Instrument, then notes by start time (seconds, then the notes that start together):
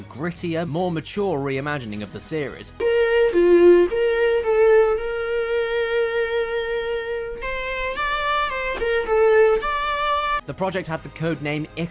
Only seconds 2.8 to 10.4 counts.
viola
2.80 A#4
3.32 F4
3.91 A#4
4.43 A4
4.97 A#4
7.41 C5
7.96 D5
8.50 C5
8.80 A#4
9.06 A4
9.61 D5